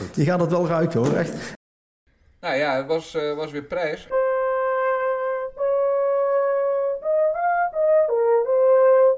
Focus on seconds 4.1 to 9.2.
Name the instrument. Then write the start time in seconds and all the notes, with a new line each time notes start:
horn
4.10 C5
5.57 C#5
7.02 D#5
7.34 F5
7.72 D#5
8.09 A#4
8.45 C5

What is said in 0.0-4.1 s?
je gaat het wel ruiken hoor. Echt. Nou ja, het was, eh, was weer prijs.